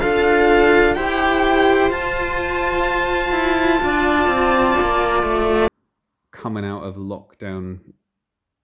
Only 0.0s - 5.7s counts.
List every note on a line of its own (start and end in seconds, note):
0.00 0.96 D4
0.00 0.95 F4
0.00 0.96 A4
0.00 0.94 F5
0.94 1.90 E4
0.94 1.90 G4
0.94 3.82 C5
0.94 1.89 G5
1.90 5.68 F4
1.90 3.31 F4
1.90 5.68 A5
3.31 3.78 E4
3.83 4.27 D4
3.83 5.68 D5
4.27 4.74 C4
4.80 5.23 A#3
5.23 5.68 A3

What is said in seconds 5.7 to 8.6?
coming out of lockdown